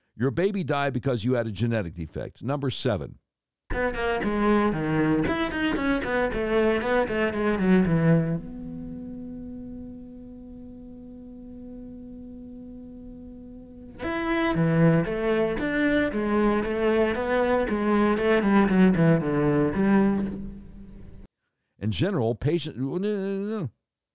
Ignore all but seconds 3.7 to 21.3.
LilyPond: \new Staff \with { instrumentName = "cello" } { \time 4/4 \tempo 4 = 116 b8 ais8 gis4 dis4 e'8 dis'8 | cis'8 b8 a4 b8 a8 gis8 fis8 | e4 b2.~ | b1~ |
b1 | e'4 e4 a4 d'4 | gis4 a4 b4 gis4 | a8 g8 fis8 e8 d4 g4 | }